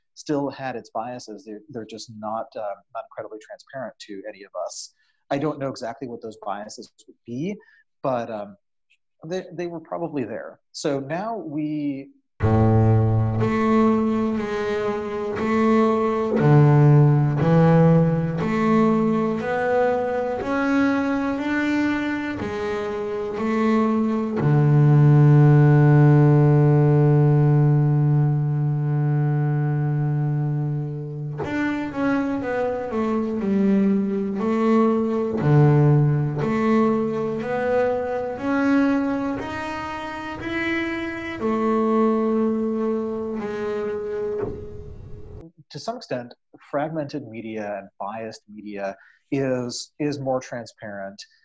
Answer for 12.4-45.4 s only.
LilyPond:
\new Staff \with { instrumentName = "double bass" } { \time 4/4 \tempo 4 = 60 a,4 a4 gis4 a4 | d4 e4 a4 b4 | cis'4 d'4 gis4 a4 | d1~ |
d2. d'8 cis'8 | b8 a8 g4 a4 d4 | a4 b4 cis'4 dis'4 | e'4 a2 gis4 | }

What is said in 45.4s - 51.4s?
to some extent, fragmented media and biased media is is more transparent.